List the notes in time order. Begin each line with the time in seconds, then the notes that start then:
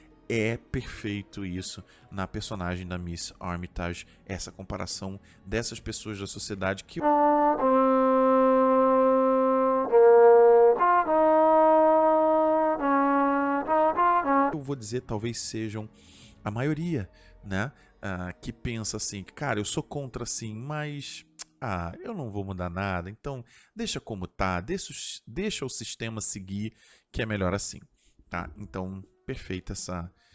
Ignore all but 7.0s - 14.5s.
7.00 D4
7.60 C4
9.89 A#3
10.79 F4
11.05 D#4
12.78 C#4
13.66 D#4
13.95 F4
14.24 C#4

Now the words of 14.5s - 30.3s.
eu vou dizer talvez sejam a maioria, né? Uh, que pensa assim, cara, eu sou contra sim, mas ah, eu não vou mudar nada, então deixa como tá, deixa, deixa o sistema seguir, que é melhor assim, tá? Então, perfeita essa,